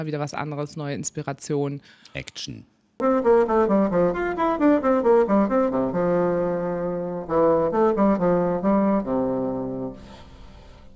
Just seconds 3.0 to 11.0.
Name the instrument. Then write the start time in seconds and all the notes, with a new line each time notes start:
bassoon
3.00 C4
3.23 A#3
3.47 A3
3.67 G3
3.90 F3
4.13 F4
4.36 E4
4.59 D4
4.82 C4
5.03 A#3
5.27 G3
5.48 C4
5.70 C3
5.92 F3
7.27 E3
7.71 A3
7.96 G3
8.18 F3
8.61 G3
9.03 C3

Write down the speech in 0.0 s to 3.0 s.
wieder was anderes, neue Inspiration. Action.